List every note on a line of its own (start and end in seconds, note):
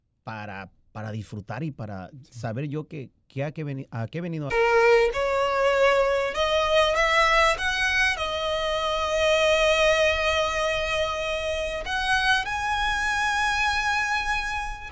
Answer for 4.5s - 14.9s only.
4.50 5.10 A#4
5.13 6.34 C#5
6.34 6.95 D#5
6.95 7.56 E5
7.58 8.17 F#5
8.17 11.84 D#5
11.85 12.45 F#5
12.45 14.90 G#5